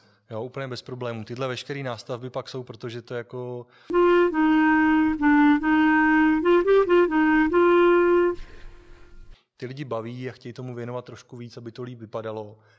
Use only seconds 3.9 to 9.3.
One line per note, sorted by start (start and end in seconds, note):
3.90 4.30 F4
4.30 5.14 D#4
5.18 5.59 D4
5.59 6.41 D#4
6.41 6.63 F4
6.64 6.85 G4
6.86 7.07 F4
7.07 7.49 D#4
7.49 8.34 F4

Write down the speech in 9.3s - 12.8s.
ty lidi baví a chtějí tomu věnovat trošku víc, aby to líp vypadalo,